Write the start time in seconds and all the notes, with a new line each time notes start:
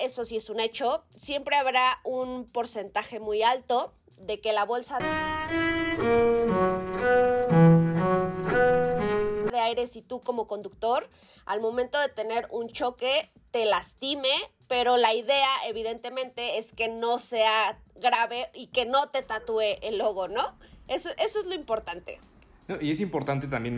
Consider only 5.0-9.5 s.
5.00 D#4
5.48 E4
6.01 A#3
6.49 F#3
7.00 B3
7.50 E3
7.98 F#3
8.51 B3
8.99 G#3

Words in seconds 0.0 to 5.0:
eso sí es un hecho, siempre habrá un porcentaje muy alto de que la bolsa